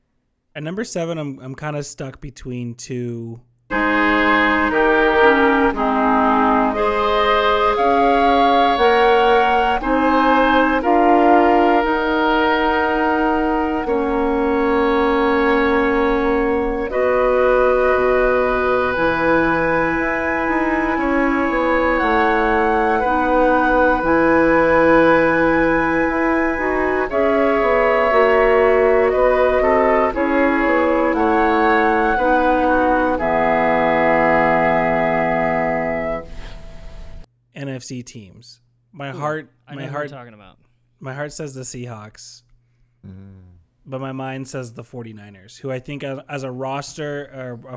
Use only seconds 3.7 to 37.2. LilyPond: <<
  \new Staff \with { instrumentName = "flute" } { \time 4/4 \tempo 4 = 59 c''4 ais'4 gis'4 dis''4 | f''4 fis''4 gis''4 f''4 | fis''1~ | fis''4 dis''2 gis''4~ |
gis''2 fis''2 | gis''2. e''4~ | e''4 dis''4 cis''4 fis''4~ | fis''4 e''2. | }
  \new Staff \with { instrumentName = "oboe" } { \time 4/4 gis'4 g'4 dis'4 c''4 | cis''2 c''4 ais'4~ | ais'2 cis''2~ | cis''4 b'2.~ |
b'4 cis''2 b'4~ | b'2. cis''4~ | cis''4 b'8 a'8 gis'4 cis''4 | b'8 fis'8 gis'2. | }
  \new Staff \with { instrumentName = "clarinet" } { \time 4/4 dis'4. cis'8 c'4 gis'4~ | gis'4 ais'4 dis'4 f'4 | dis'2 cis'2~ | cis'4 fis'2 e'4~ |
e'2. dis'4 | e'2~ e'8 fis'8 gis'4 | fis'2 e'2 | dis'4 b2. | }
  \new Staff \with { instrumentName = "bassoon" } { \time 4/4 gis4 dis4 gis2 | cis'4 ais4 c'4 d'4 | dis'2 ais2~ | ais4 b4 b,4 e4 |
e'8 dis'8 cis'8 b8 a4 b4 | e2 e'8 dis'8 cis'8 b8 | ais4 b8 c'8 cis'8 b8 a4 | b4 e2. | }
>>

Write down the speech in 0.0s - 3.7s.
At number seven, I'm I'm kind of stuck between two